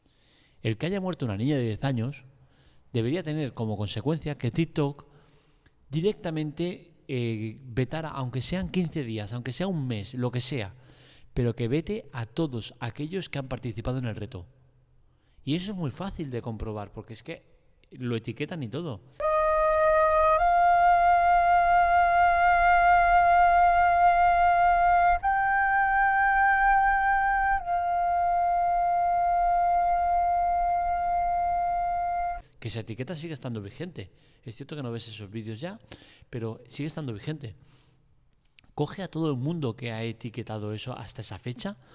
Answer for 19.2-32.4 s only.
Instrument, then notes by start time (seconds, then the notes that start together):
flute
19.20 D#5
20.38 F5
25.21 G5
27.59 F5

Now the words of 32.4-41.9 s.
Que esa etiqueta sigue estando vigente. Es cierto que no ves esos vídeos ya, pero sigue estando vigente. Coge a todo el mundo que ha etiquetado eso hasta esa fecha,